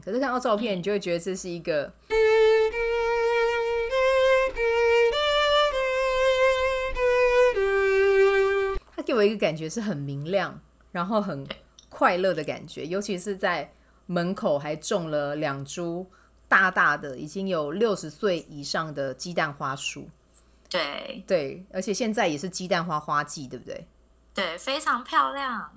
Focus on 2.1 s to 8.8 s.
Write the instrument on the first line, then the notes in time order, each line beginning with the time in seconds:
violin
2.10 A4
2.71 A#4
3.89 C5
4.56 A#4
5.11 D5
5.71 C5
6.95 B4
7.54 G4